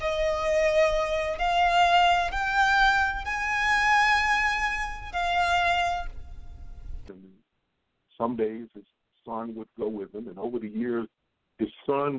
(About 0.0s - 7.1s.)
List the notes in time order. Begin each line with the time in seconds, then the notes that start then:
0.00 D#5
1.38 F5
2.31 G5
3.24 G#5
5.12 F5